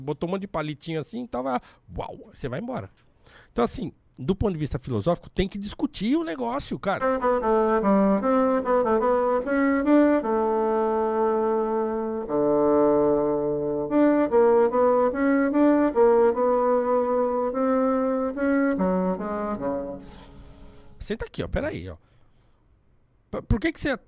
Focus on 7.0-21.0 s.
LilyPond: \new Staff \with { instrumentName = "bassoon" } { \time 4/4 \tempo 4 = 148 c'8 b8 a4 g4 c'4 | b8 a8 b4 cis'4 d'4 | a1~ | a4 d2.~ |
d4 d'4 ais4 b4 | cis'4 d'4 ais4 b4~ | b2 c'2 | cis'4 fis4 gis4 cis4 | }